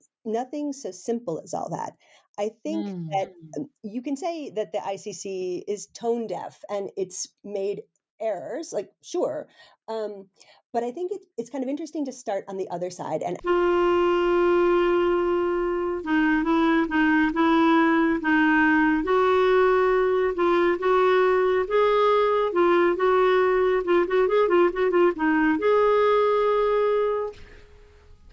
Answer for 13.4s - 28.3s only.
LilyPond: \new Staff \with { instrumentName = "clarinet" } { \time 4/4 \tempo 4 = 138 f'1~ | f'2 dis'4 e'4 | dis'4 e'2 dis'4~ | dis'4 fis'2. |
f'4 fis'2 gis'4~ | gis'4 f'4 fis'2 | f'8 fis'8 gis'8 f'8 fis'8 f'8 dis'4 | gis'1 | }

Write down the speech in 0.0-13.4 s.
nothing so simple as all that. I think mm. that um, you can say that the ICC is tone deaf and it's made errors like sure um, but i think it, it's kind of interesting to start on the other side and